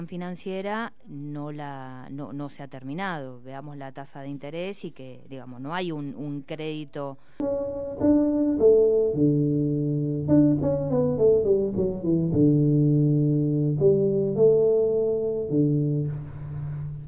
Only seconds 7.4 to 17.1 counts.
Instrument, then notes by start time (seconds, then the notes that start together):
tuba
7.40 C#4
8.00 D4
8.59 A3
9.14 D3
10.28 D4
10.61 C#4
10.90 B3
11.18 A3
11.44 G3
11.76 F#3
12.03 E3
12.32 D3
13.79 G3
14.35 A3
15.49 D3